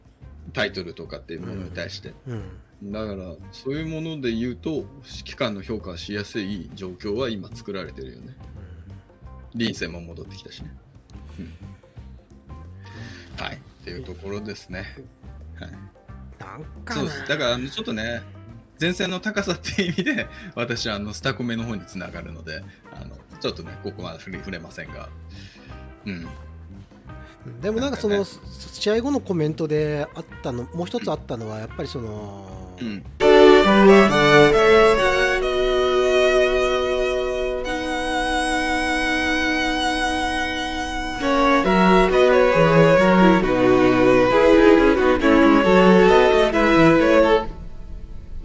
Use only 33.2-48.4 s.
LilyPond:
<<
  \new Staff \with { instrumentName = "violin" } { \time 4/4 \tempo 4 = 135 d''4. e''8 fis''4 e''4 | fis''4 dis''2.~ | dis''2 fis''2~ | fis''1~ |
fis''2. e''4 | dis''8 cis''2~ cis''8 b'4~ | b'2. cis''4~ | cis''4 dis''4 e''4 cis''4 | }
  \new Staff \with { instrumentName = "violin" } { \time 4/4 a'4 b'8 cis''8 d''4 cis''4~ | cis''4 b'2.~ | b'1~ | b'1~ |
b'2 cis''4 ais'4 | b'2 ais'4 fis'4~ | fis'4 gis'4. fis'8 e'4 | a'2 b'4. a'8 | }
  \new Staff \with { instrumentName = "viola" } { \time 4/4 fis'4 g'4 a'2 | fis'1~ | fis'2 dis'2~ | dis'1~ |
dis'2 cis'4 fis'4~ | fis'4 gis'4 fis'8 e'8 dis'4~ | dis'4 e'4. dis'8 cis'4 | fis'2 e'2 | }
  \new Staff \with { instrumentName = "cello" } { \time 4/4 d'4 g4 d4 a4 | ais4 b2.~ | b1~ | b1~ |
b2 ais4 fis4 | b4 e4 fis4 b,4~ | b,4 e'8 dis'8 cis'8 b8 a8 gis8 | fis4 b8 a8 gis8 e8 a4 | }
>>